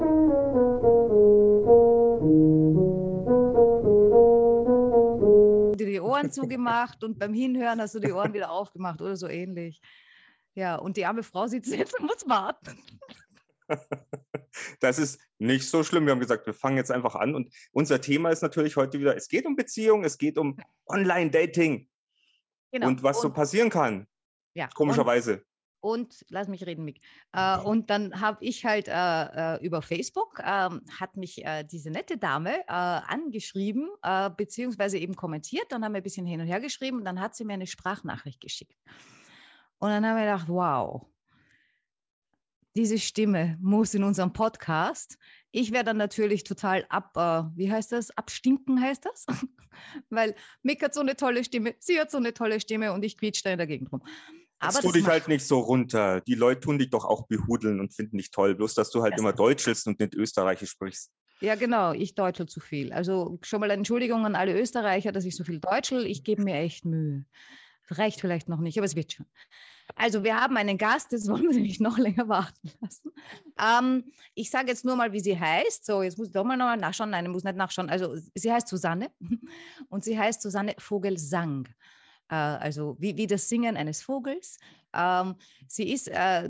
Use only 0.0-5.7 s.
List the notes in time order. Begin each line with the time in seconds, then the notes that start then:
0.00 D#4
0.27 C#4
0.53 B3
0.82 A#3
1.08 G#3
1.66 A#3
2.20 D#3
2.74 F#3
3.26 B3
3.54 A#3
3.83 G#3
4.11 A#3
4.65 B3
4.91 A#3
5.20 G#3